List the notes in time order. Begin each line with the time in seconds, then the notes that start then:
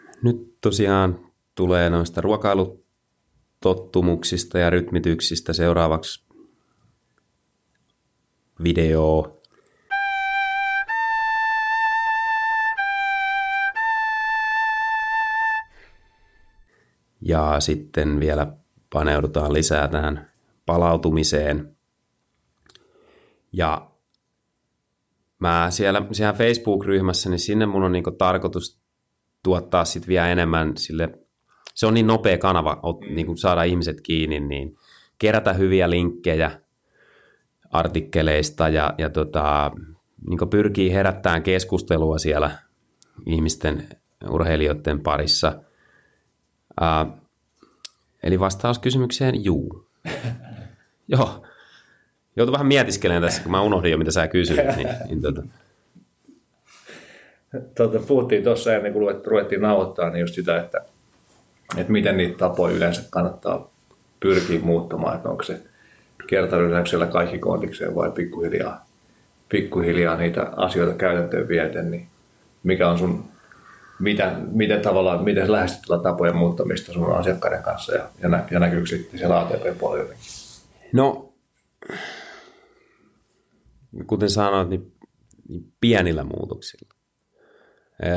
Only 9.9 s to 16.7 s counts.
9.90 G5
10.87 A5
12.76 G5
13.74 A5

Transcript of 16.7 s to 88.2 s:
ja sitten vielä paneudutaan lisää tähän palautumiseen. Ja mä siellä, siellä Facebook-ryhmässä, niin sinne mun on niinku tarkoitus tuottaa sit vielä enemmän sille, se on niin nopea kanava mm. niin saada ihmiset kiinni, niin kerätä hyviä linkkejä artikkeleista ja, ja tota, niin pyrkii herättämään keskustelua siellä ihmisten, urheilijoiden parissa. Uh, eli vastaus kysymykseen, juu. Joo. Joutu vähän mietiskelemään tässä, kun mä unohdin jo, mitä sä kysyit. Niin, niin tota. Tota, puhuttiin tuossa ennen kuin ruvettiin nauhoittaa, niin just sitä, että, että miten niitä tapoja yleensä kannattaa pyrkiä muuttamaan, että onko se kertarysäyksellä kaikki kondikseen vai pikkuhiljaa pikkuhiljaa niitä asioita käytäntöön vieten, niin mikä on sun, mitä, miten tavallaan, miten lähestyt tapojen muuttamista sun asiakkaiden kanssa ja, ja, nä, ja näkyykö sitten siellä ATP-puolella? No, kuten sanoit, niin, niin pienillä muutoksilla.